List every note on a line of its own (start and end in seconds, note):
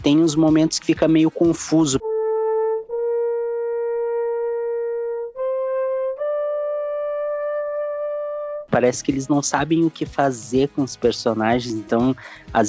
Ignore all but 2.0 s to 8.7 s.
2.00 2.83 A4
2.89 5.35 A#4
5.35 6.17 C5
6.17 8.67 D5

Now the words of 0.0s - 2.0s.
tem uns momentos que fica meio confuso,